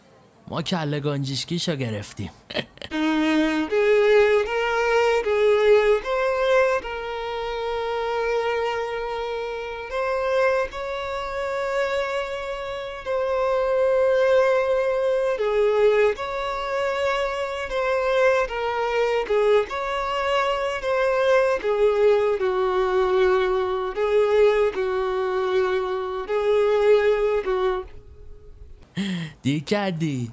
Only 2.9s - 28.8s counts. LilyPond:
\new Staff \with { instrumentName = "violin" } { \time 4/4 \tempo 4 = 77 dis'4 gis'4 ais'4 gis'4 | c''4 ais'2.~ | ais'4 c''4 cis''2~ | cis''4 c''2. |
gis'4 cis''2 c''4 | ais'4 gis'8 cis''4. c''4 | gis'4 fis'2 gis'4 | fis'2 gis'4. fis'8 | }